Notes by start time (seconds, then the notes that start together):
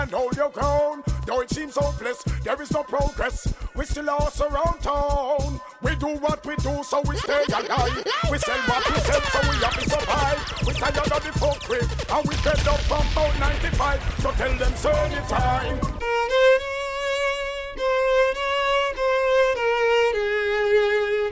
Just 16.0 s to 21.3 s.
16.00 A#4
16.29 C5
16.58 C#5
17.77 C5
18.34 C#5
18.96 C5
19.55 A#4
20.13 G#4